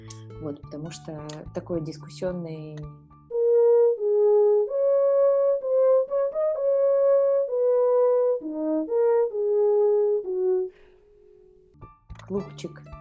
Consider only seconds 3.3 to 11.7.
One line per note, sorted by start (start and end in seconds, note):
3.30 3.97 A#4
3.97 4.67 G#4
4.67 5.60 C#5
5.61 6.07 C5
6.08 6.31 C#5
6.32 6.55 D#5
6.55 7.48 C#5
7.48 8.41 B4
8.41 8.88 D#4
8.88 9.30 A#4
9.30 10.23 G#4
10.24 10.70 F#4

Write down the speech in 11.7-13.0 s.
клубчик